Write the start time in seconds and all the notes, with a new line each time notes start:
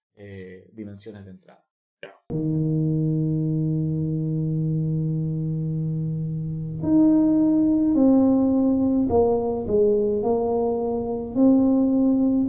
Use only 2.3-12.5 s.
2.30 D#3
6.82 D#4
7.94 C4
9.09 A#3
9.66 G#3
10.22 A#3
11.35 C4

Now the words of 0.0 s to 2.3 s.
eh, dimensiones de entrada.